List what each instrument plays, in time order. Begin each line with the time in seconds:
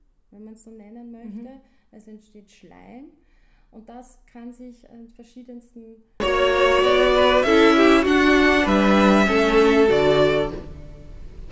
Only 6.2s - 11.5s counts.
6.20 cello A#3, viola F#4, violin C#5
6.82 cello B3, violin D5
7.15 violin B4
7.42 cello C#4, viola E4, violin A4 E5
7.75 violin G4
8.02 cello D4, viola D4, violin F#4 F#5
8.64 cello G3, violin B4 E5
9.25 cello A3, viola C#4, violin A4
9.88 cello D3, viola F#4, violin D5